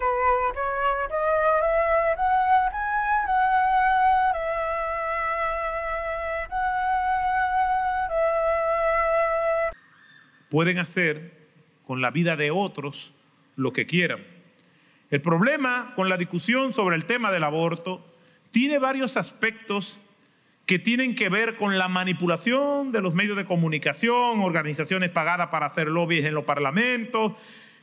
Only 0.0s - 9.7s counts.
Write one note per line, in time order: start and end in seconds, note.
0.00 0.53 B4
0.55 1.09 C#5
1.09 1.61 D#5
1.61 2.15 E5
2.16 2.70 F#5
2.72 3.26 G#5
3.26 4.32 F#5
4.32 6.48 E5
6.49 8.08 F#5
8.08 9.70 E5